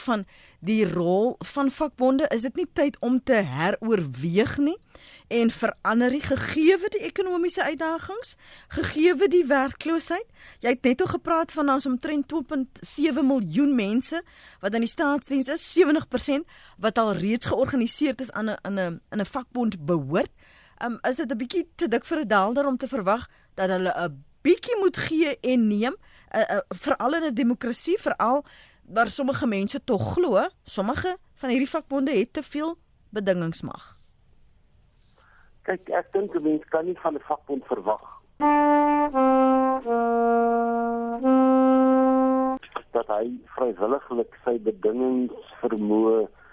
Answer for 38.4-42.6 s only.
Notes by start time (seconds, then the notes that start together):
38.40 D4
39.10 C4
39.82 A#3
41.19 C4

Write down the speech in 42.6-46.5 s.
dat hy vrywilliglik sy bedingingsvermoë